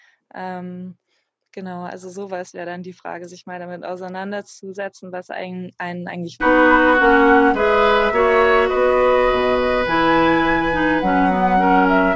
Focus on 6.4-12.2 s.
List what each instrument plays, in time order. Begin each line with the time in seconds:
6.40 bassoon B3, clarinet D#4, oboe F#4, flute B4
6.98 bassoon A#3, clarinet C#4, flute F#5
7.53 bassoon G#3, clarinet G#4, oboe B4, flute E5
8.12 bassoon A#3, clarinet F#4, oboe C#5
8.68 bassoon B3, oboe B4, flute D#5
9.31 bassoon B2
9.86 bassoon E3, clarinet E4, flute G#5
10.72 clarinet D#4
11.00 bassoon F#3, clarinet C#4, flute F#5
11.30 clarinet B3
11.57 clarinet C#4, oboe A#4
11.88 flute E5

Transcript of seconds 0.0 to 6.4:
Ähm, Genau, also sowas wäre dann die Frage, sich mal damit auseinanderzusetzen, was einen, einen eigentlich